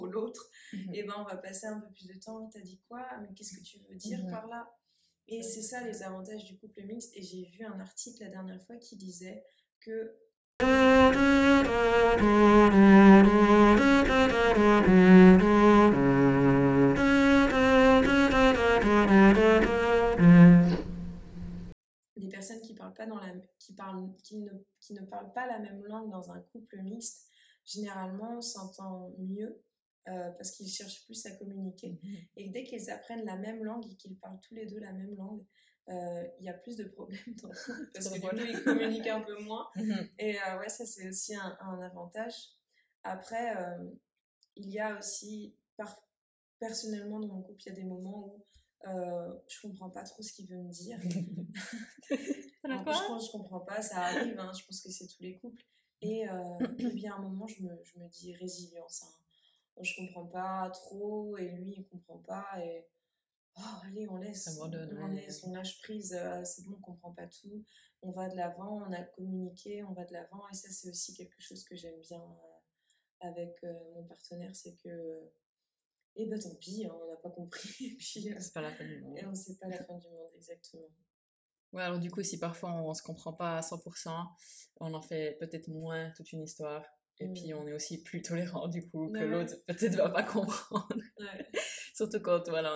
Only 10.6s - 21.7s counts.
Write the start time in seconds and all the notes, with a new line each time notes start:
10.60 C4
11.14 C#4
11.65 A#3
12.20 G#3
12.71 G3
13.24 G#3
13.78 C#4
14.08 C4
14.30 A#3
14.55 G#3
14.86 F#3
15.40 G#3
15.92 C#3
16.96 C#4
17.50 C4
18.05 C#4
18.31 C4
18.55 A#3
18.82 G#3
19.08 G3
19.35 A3
19.64 A#3
20.18 F3